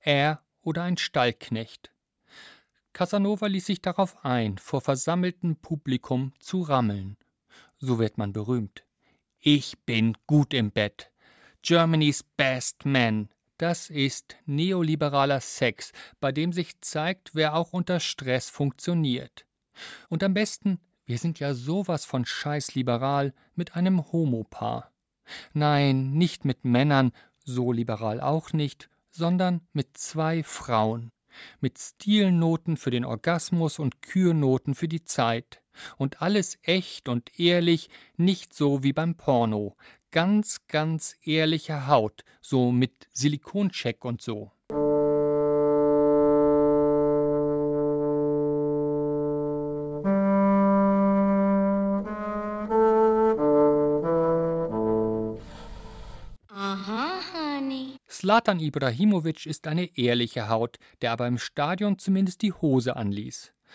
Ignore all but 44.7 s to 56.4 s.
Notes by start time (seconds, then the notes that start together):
44.70 D3
50.03 G3
52.03 G#3
52.68 A3
53.36 D3
54.01 E3
54.68 A2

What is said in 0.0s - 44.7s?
er oder ein Stallknecht. Casanova ließ sich darauf ein, vor versammeltem Publikum zu rammeln. So wird man berühmt. Ich bin gut im Bett. Germany's Best Man. Das ist neoliberaler Sex, bei dem sich zeigt, wer auch unter Stress funktioniert. Und am besten, wir sind ja sowas von scheißliberal, mit einem Homopaar. Nein, nicht mit Männern, so liberal auch nicht, sondern mit zwei Frauen mit Stilnoten für den Orgasmus und Kürnoten für die Zeit. Und alles echt und ehrlich, nicht so wie beim Porno. Ganz, ganz ehrliche Haut, so mit Silikoncheck und so.